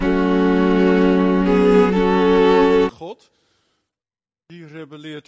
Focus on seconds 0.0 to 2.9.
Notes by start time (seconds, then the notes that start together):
0.00 F#3 A3 C#4 F#4
1.45 B3 G#4
1.92 C#4 F#4 A4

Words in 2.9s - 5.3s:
God, die rebelleert